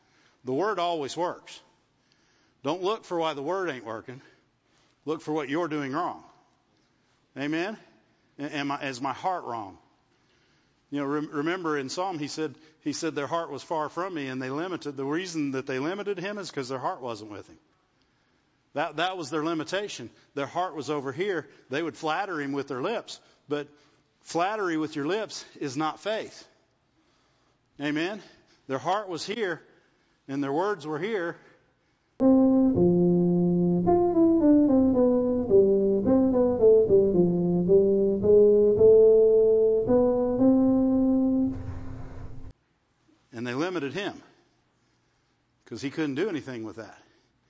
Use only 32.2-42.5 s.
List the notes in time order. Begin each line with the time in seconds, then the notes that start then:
32.20 C4
32.75 F3
33.86 F4
34.14 E4
34.40 D4
34.67 C4
34.93 B3
35.49 G3
36.05 C4
36.32 B3
36.59 A3
36.88 G3
37.13 F3
37.67 G3
38.22 G#3
38.77 A3
39.87 B3
40.38 C4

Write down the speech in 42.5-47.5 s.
and they limited him because he couldn't do anything with that.